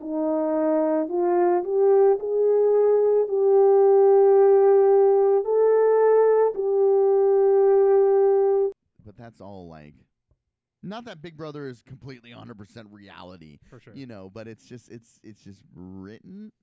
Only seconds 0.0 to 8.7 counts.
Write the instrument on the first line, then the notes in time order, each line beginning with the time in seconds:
horn
0.00 D#4
1.08 F4
1.64 G4
2.19 G#4
3.28 G4
5.44 A4
6.54 G4